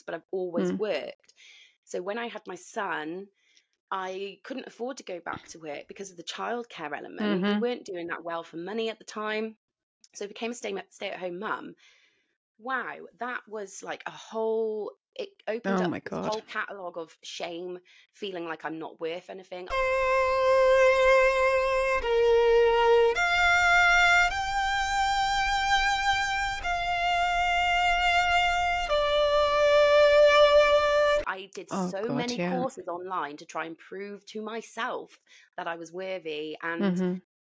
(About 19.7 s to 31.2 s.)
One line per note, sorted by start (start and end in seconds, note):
19.70 22.01 C5
22.01 23.15 A#4
23.15 24.30 F5
24.30 26.61 G5
26.63 28.88 F5
28.88 31.19 D5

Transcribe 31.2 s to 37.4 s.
I did Oh so God, many yeah. courses online to try and prove to myself that I was worthy and hmm